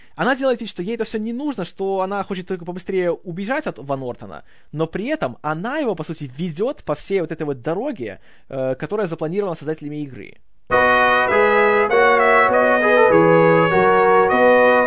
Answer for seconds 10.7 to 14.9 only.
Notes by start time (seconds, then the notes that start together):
10.70 B3 F#4 B4 D#5
11.27 G#3 G#4 E5
11.89 A#3 F#4 C#5 F#5
12.19 E5
12.48 B3 D#5
12.80 G#4 B4
12.96 A4
13.10 E3 G#4 C#5
13.70 F#3 F#4 A#4
14.28 B3 B4 D#5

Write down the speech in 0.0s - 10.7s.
Она делает вид, что ей это все не нужно, что она хочет только побыстрее убежать от Ван Ортона, но при этом она его, по сути, ведет по всей вот этой вот дороге, э, которая запланирована создателями игры.